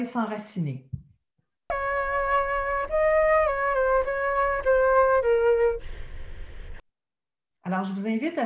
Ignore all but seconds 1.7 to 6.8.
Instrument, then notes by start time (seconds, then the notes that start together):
flute
1.70 C#5
2.89 D#5
3.46 C#5
3.74 C5
4.04 C#5
4.64 C5
5.22 A#4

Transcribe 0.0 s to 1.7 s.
s'enraciner.